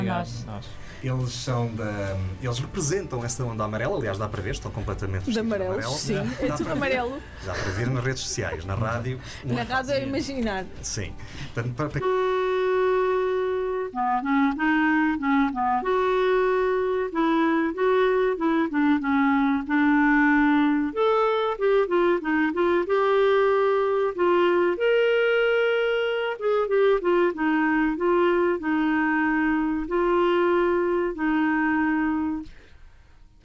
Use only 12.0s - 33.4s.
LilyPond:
\new Staff \with { instrumentName = "clarinet" } { \time 4/4 \tempo 4 = 94 fis'2. b8 cis'8 | dis'4 cis'8 b8 fis'2 | e'4 fis'4 e'8 d'8 cis'4 | d'2 a'4 g'8 f'8 |
dis'8 f'8 g'2 f'4 | ais'2~ ais'8 gis'8 g'8 f'8 | dis'4 f'4 dis'2 | f'2 dis'2 | }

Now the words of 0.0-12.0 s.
nós. Eles são da. Eles representam essa onda amarela, aliás, dá para ver, estão completamente De vestidos amarelo, sim. Dá- É dá tudo para ver. amarelo. Dá para ver nas redes sociais, na rádio. Na é rádio é imaginar. Sim. Portanto, para, para